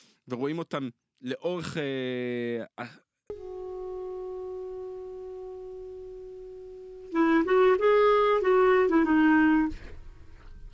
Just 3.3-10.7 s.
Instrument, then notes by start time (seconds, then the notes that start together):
clarinet
3.30 F#4
7.12 E4
7.44 F#4
7.78 G#4
8.41 F#4
8.89 E4
9.04 D#4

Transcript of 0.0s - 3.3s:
ורואים אותם לאורך אה, ה-